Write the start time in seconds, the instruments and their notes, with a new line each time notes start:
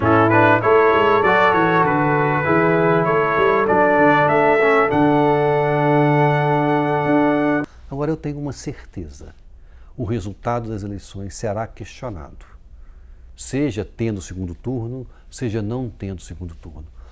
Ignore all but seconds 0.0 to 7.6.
0.00 tuba A2, trombone C#4, horn E4, trumpet A4
0.29 trombone D4, trumpet B4
0.61 tuba A3, trombone E4, horn A4, trumpet C#5
0.94 tuba G#3
1.22 tuba F#3, trombone F#4, trumpet D5
1.53 tuba E3, trumpet C#5
1.83 tuba D3, trumpet B4
2.44 tuba E3, trombone E4, horn G#4
3.04 tuba A3, horn A4, trumpet C#5
3.37 tuba G3
3.67 tuba F#3, trombone D4, trumpet D5
3.97 tuba D3
4.28 tuba A3, trumpet E5
4.61 trombone C#4
4.88 tuba D3, trombone D4, trumpet F#5
7.05 tuba D4